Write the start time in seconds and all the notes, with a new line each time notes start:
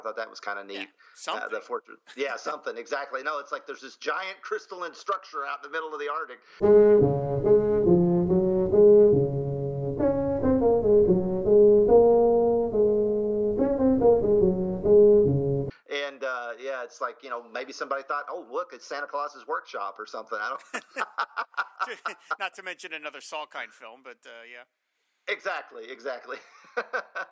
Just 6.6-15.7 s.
6.61 G#3
7.00 C#3
7.44 G#3
7.85 F3
8.28 F#3
8.72 G#3
9.12 C#3
9.99 C#4
10.42 C4
10.61 A#3
10.82 G#3
11.07 F#3
11.45 G#3
11.87 A#3
12.72 G#3
13.58 C#4
13.78 C4
14.00 A#3
14.22 G#3
14.40 F#3
14.83 G#3
15.25 C#3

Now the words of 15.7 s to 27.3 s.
and uh, yeah, it's like you know maybe somebody thought, oh look, it's Santa Claus's workshop or something. I don't. Not to mention another Salkind film, but uh, yeah. Exactly, exactly.